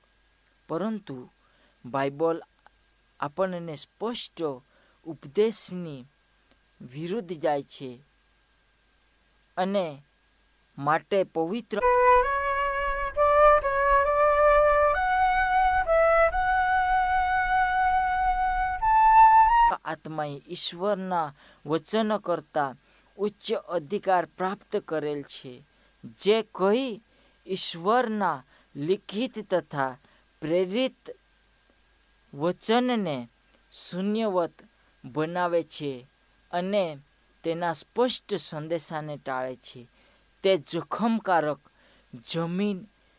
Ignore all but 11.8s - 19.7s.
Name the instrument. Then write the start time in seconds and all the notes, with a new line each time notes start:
flute
11.80 B4
12.22 C#5
13.16 D5
13.62 C#5
14.04 D5
14.94 F#5
15.85 E5
16.31 F#5
18.80 A5
19.48 A#5